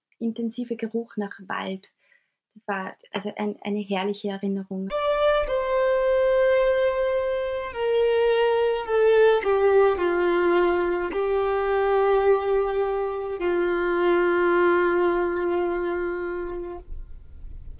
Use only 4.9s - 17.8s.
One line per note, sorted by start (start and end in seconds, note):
4.90 5.47 D5
5.47 7.73 C5
7.73 8.86 A#4
8.86 9.42 A4
9.43 9.97 G4
9.97 11.11 F4
11.12 13.39 G4
13.39 16.78 F4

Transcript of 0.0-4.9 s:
intensive Geruch nach Wald. Das war also ein, eine herrliche Erinnerung.